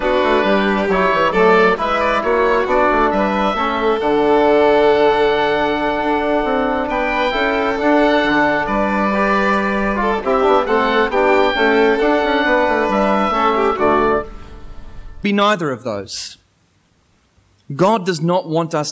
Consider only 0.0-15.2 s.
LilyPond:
<<
  \new Staff \with { instrumentName = "oboe" } { \time 4/4 \tempo 4 = 135 b'2 cis''4 d''4 | e''8 d''8 cis''4 d''4 e''4~ | e''4 fis''2.~ | fis''2.~ fis''8 g''8~ |
g''4. fis''2 d''8~ | d''2. e''4 | fis''4 g''2 fis''4~ | fis''4 e''2 d''4 | }
  \new Staff \with { instrumentName = "violin" } { \time 4/4 fis'4 g'2 a'4 | b'4 fis'2 b'4 | a'1~ | a'2.~ a'8 b'8~ |
b'8 a'2. b'8~ | b'2~ b'8 a'8 g'4 | a'4 g'4 a'2 | b'2 a'8 g'8 fis'4 | }
  \new Staff \with { instrumentName = "trombone" } { \time 4/4 d'2 e'4 a4 | e'2 d'2 | cis'4 d'2.~ | d'1~ |
d'8 e'4 d'2~ d'8~ | d'8 g'2 f'8 e'8 d'8 | c'4 d'4 a4 d'4~ | d'2 cis'4 a4 | }
  \new Staff \with { instrumentName = "bassoon" } { \time 4/4 b8 a8 g4 fis8 e8 fis4 | gis4 ais4 b8 a8 g4 | a4 d2.~ | d4. d'4 c'4 b8~ |
b8 cis'4 d'4 d4 g8~ | g2. c'8 b8 | a4 b4 cis'4 d'8 cis'8 | b8 a8 g4 a4 d4 | }
>>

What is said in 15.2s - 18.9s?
be neither of those. God does not want us